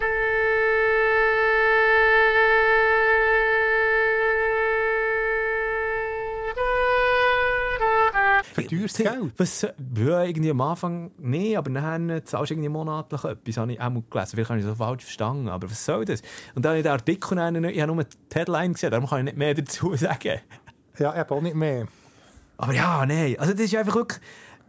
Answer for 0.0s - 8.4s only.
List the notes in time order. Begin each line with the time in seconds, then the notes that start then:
0.00 A4
6.56 B4
7.79 A4
8.13 G4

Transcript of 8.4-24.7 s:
Für teures T- Geld. Was, ja, irgendwie am Anfang nee, aber nachher zahlst du irgendwie monatlich etwas, habe ich auch mal gelesen. Vielleicht habe ich so falsch verstanden, aber was soll das? Und dann habe ich den Artikel, dann, ich habe nur die Headline gesehen, darum kann ich nicht mehr dazu sagen. Ja, eben auch nicht mehr. Aber ja, nein, also das ist einfach wirklich...